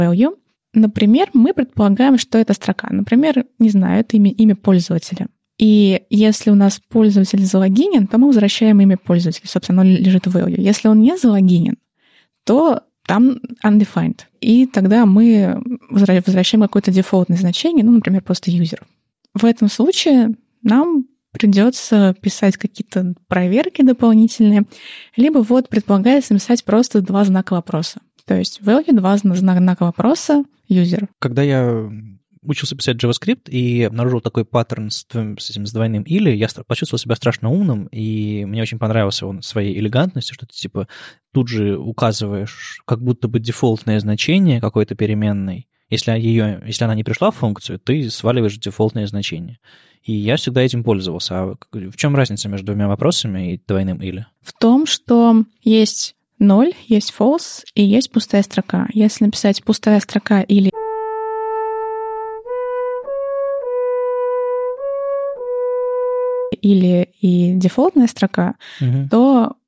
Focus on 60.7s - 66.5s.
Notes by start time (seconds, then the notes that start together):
60.72 A4
62.45 B4
63.04 C#5
63.61 B4
64.77 C#5
65.37 B4